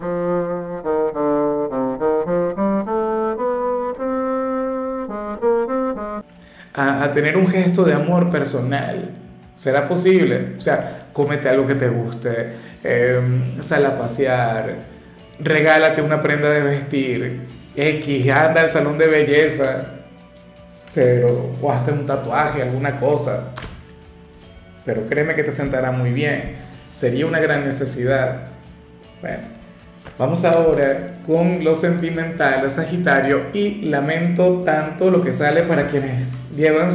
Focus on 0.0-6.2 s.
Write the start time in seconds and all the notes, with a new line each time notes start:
0.00 F3
0.83 D#3
1.13 D3
1.69 C3
1.98 D#3
2.25 F3
2.56 G3
2.85 A3
3.36 B3
3.98 C4
5.08 G#3
5.41 A#3
5.66 C4
5.95 G#3